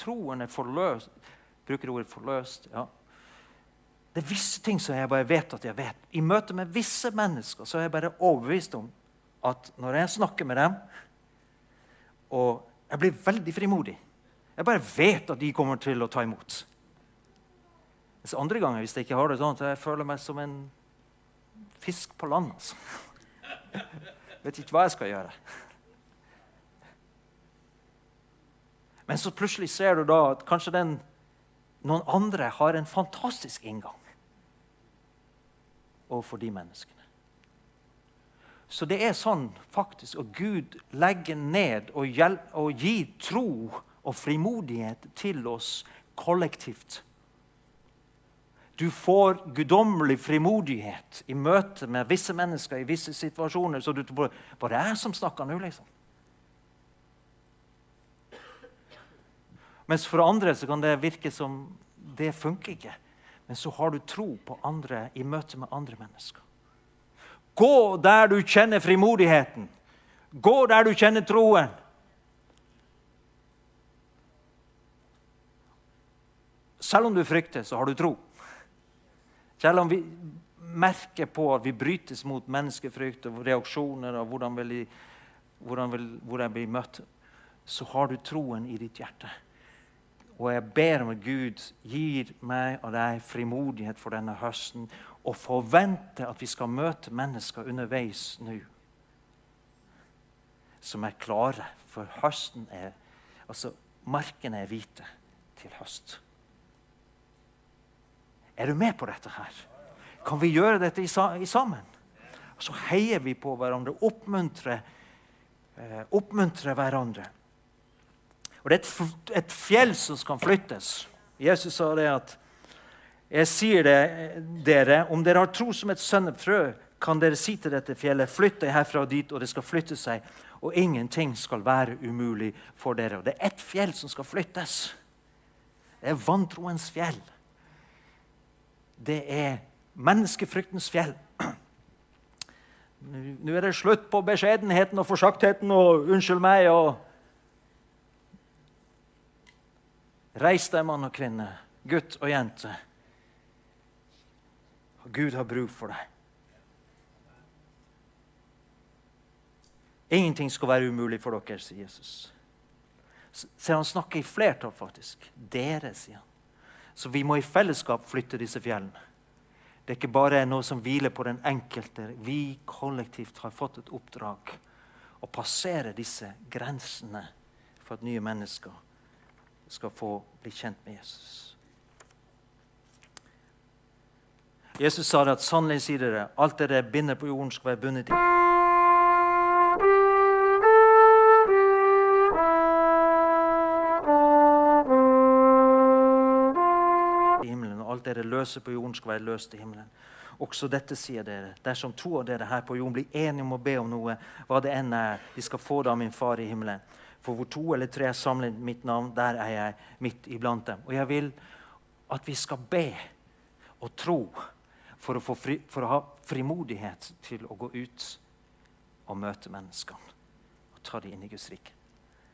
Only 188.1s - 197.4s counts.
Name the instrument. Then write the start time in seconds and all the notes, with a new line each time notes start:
trombone
188.10 F4
189.80 G4
190.61 A4
191.46 G4
192.33 E4
194.03 D4
194.85 C4
196.54 F4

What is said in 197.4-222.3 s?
i himmelen, og alt dere løser på jorden, skal være løst i himmelen. Også dette sier dere. Dersom to av dere her på jorden blir enige om å be om noe, hva det enn er, de skal få det av min far i himmelen. For hvor to eller tre er samlet mitt navn, der er jeg midt iblant dem. Og jeg vil at vi skal be og tro for å, fri, for å ha frimodighet til å gå ut og møte menneskene og ta dem inn i Guds rike.